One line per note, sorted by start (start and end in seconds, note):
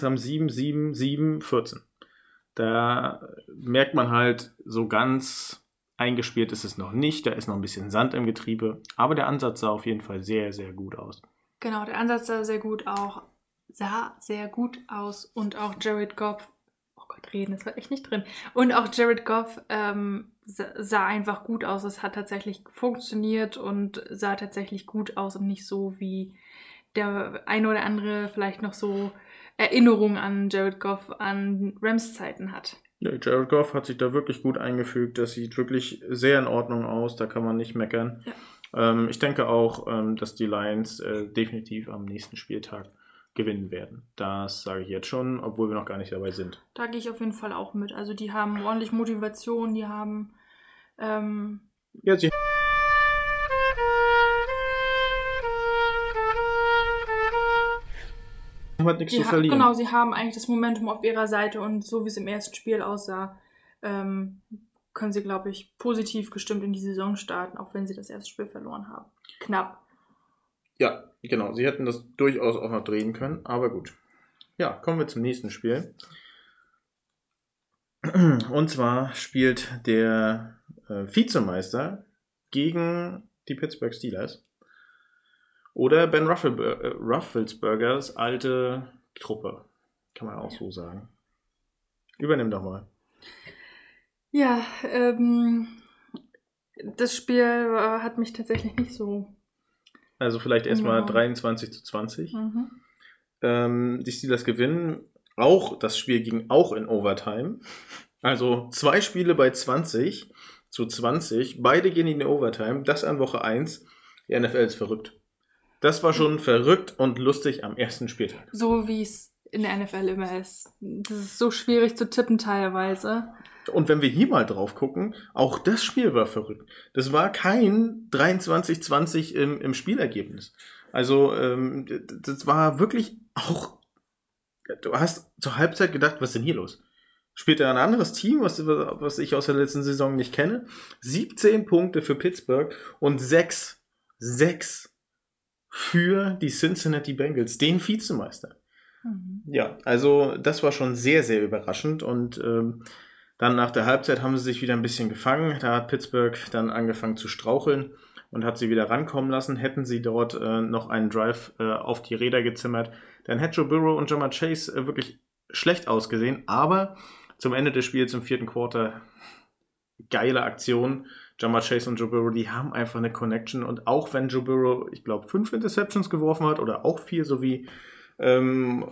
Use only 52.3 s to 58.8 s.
52.30 53.49 D5
53.49 53.73 C5
53.76 54.47 A#4
54.47 55.42 C5
55.42 56.14 A#4
56.14 56.34 A4
56.34 57.06 A#4
57.07 57.31 A4
57.31 57.79 A#4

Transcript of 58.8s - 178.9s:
haben halt nichts zu verlieren. Genau, sie haben eigentlich das Momentum auf ihrer Seite und so wie es im ersten Spiel aussah, ähm, können sie, glaube ich, positiv gestimmt in die Saison starten, auch wenn sie das erste Spiel verloren haben. Knapp. Ja, genau. Sie hätten das durchaus auch noch drehen können, aber gut. Ja, kommen wir zum nächsten Spiel. Und zwar spielt der äh, Vizemeister gegen die Pittsburgh Steelers. Oder Ben äh, Rufflesburgers alte Truppe. Kann man auch so sagen. Übernimm doch mal. Ja, ähm, das Spiel äh, hat mich tatsächlich nicht so. Also vielleicht erstmal 23 zu 20. Mhm. Ähm, die Steelers gewinnen. Auch das Spiel ging auch in Overtime. Also zwei Spiele bei 20 zu 20. Beide gehen in die Overtime. Das an Woche 1. Die NFL ist verrückt. Das war schon verrückt und lustig am ersten Spieltag. So wie es in der NFL immer ist. Das ist so schwierig zu tippen teilweise. Und wenn wir hier mal drauf gucken, auch das Spiel war verrückt. Das war kein 23-20 im, im Spielergebnis. Also ähm, das war wirklich auch. Du hast zur Halbzeit gedacht, was ist denn hier los? Spielt er ein anderes Team, was, was ich aus der letzten Saison nicht kenne? 17 Punkte für Pittsburgh und 6, 6 für die Cincinnati Bengals, den Vizemeister. Mhm. Ja, also das war schon sehr, sehr überraschend und ähm, dann nach der Halbzeit haben sie sich wieder ein bisschen gefangen. Da hat Pittsburgh dann angefangen zu straucheln und hat sie wieder rankommen lassen. Hätten sie dort äh, noch einen Drive äh, auf die Räder gezimmert, dann hätte Joe Burrow und Jamar Chase äh, wirklich schlecht ausgesehen. Aber zum Ende des Spiels im vierten Quarter geile Aktion. Jamar Chase und Joe Burrow, die haben einfach eine Connection. Und auch wenn Joe Burrow, ich glaube, fünf Interceptions geworfen hat oder auch vier, so wie ähm,